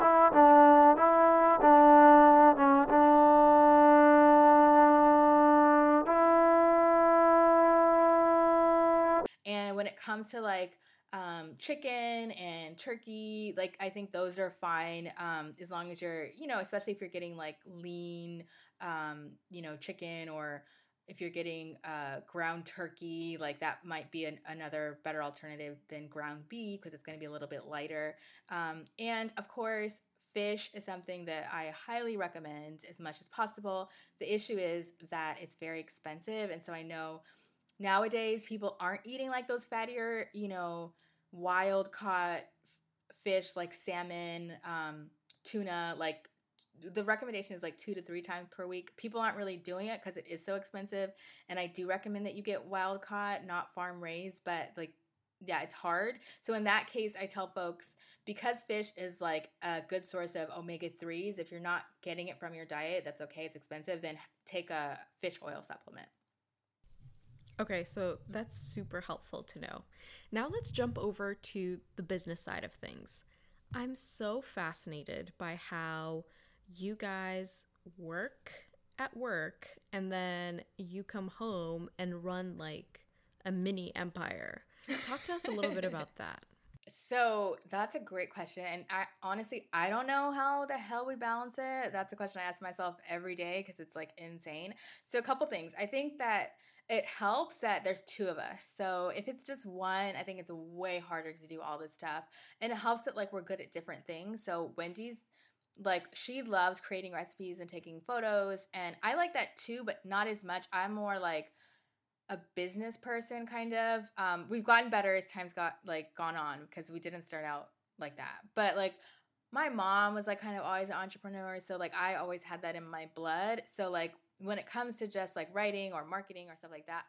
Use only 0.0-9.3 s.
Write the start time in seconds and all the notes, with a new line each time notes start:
0.00 E4
0.32 D4
0.96 E4
1.61 D4
2.56 C#4
2.89 D4
6.05 E4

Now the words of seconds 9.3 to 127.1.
And when it comes to like um, chicken and turkey, like I think those are fine um, as long as you're, you know, especially if you're getting like lean, um, you know, chicken or if you're getting uh, ground turkey, like that might be an, another better alternative than ground beef because it's going to be a little bit lighter. Um, and of course, fish is something that I highly recommend as much as possible. The issue is that it's very expensive. And so I know nowadays people aren't eating like those fattier, you know, wild caught fish like salmon, um, tuna, like the recommendation is like two to three times per week. People aren't really doing it because it is so expensive. And I do recommend that you get wild caught, not farm raised, but like, yeah, it's hard. So in that case, I tell folks because fish is like a good source of omega 3s, if you're not getting it from your diet, that's okay, it's expensive, then take a fish oil supplement. Okay, so that's super helpful to know. Now let's jump over to the business side of things. I'm so fascinated by how you guys work at work and then you come home and run like a mini empire. Talk to us a little bit about that. So that's a great question. And I honestly, I don't know how the hell we balance it. That's a question I ask myself every day because it's like insane. So, a couple things. I think that it helps that there's two of us. So if it's just one, I think it's way harder to do all this stuff. And it helps that like we're good at different things. So Wendy's like she loves creating recipes and taking photos and I like that too, but not as much. I'm more like a business person kind of. Um we've gotten better as time's got like gone on because we didn't start out like that. But like my mom was like kind of always an entrepreneur, so like I always had that in my blood. So like when it comes to just like writing or marketing or stuff like that,